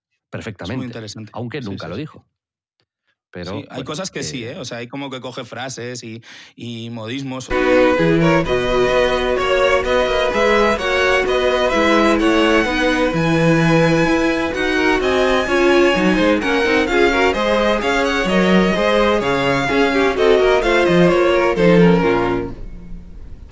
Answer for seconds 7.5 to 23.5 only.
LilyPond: <<
  \new Staff \with { instrumentName = "violin" } { \time 4/4 \tempo 4 = 128 b'4. cis''8 dis''2 | cis''4 dis''4 e''4 fis''4 | dis''4 e''4 fis''2 | gis''2. fis''4 |
gis''2. fis''4 | f''4 dis''4 f''8 fis''8 dis''4~ | dis''4 f''2 dis''4 | f''8 dis''8 cis''4 c''8 ais'4. | }
  \new Staff \with { instrumentName = "violin" } { \time 4/4 fis'4 gis'8 ais'8 b'2 | cis''4 b'2 cis''4 | b'2 cis''4 b'4~ | b'2.~ b'8 ais'8 |
dis''4 cis''4. c''8 ais'4 | gis'8 ais'8 c''4 cis''2 | c''4 cis''4 gis'8 g'8 a'8 ais'8 | c''4. ais'8 a'4 f'4 | }
  \new Staff \with { instrumentName = "viola" } { \time 4/4 dis'4 e'4 fis'2~ | fis'2 gis'4 fis'4~ | fis'4 e'2 dis'4 | e'2. fis'4~ |
fis'4 f'4 dis'4 cis'8 dis'8 | f'8 fis'8 gis'2 ais'4 | gis'2 cis'4 fis'4 | f'2 dis'8 cis'4. | }
  \new Staff \with { instrumentName = "cello" } { \time 4/4 b4 e4 b,4 b4 | ais4 b8 ais8 gis4 ais4 | b4 gis4 a4 b4 | e2 e'4 dis'4 |
c'4 cis'4 fis8 gis8 ais8 c'8 | cis'4 gis4 cis'4 fis4 | gis4 cis4 cis'4 c'8 ais8 | a8 f8 ais4 f4 ais,4 | }
>>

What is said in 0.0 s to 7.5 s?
perfectamente. muy interesante. Aunque nunca lo dijo. Pero, hay cosas que, sí, ¿eh? O sea, hay como que coge frases y, modismos.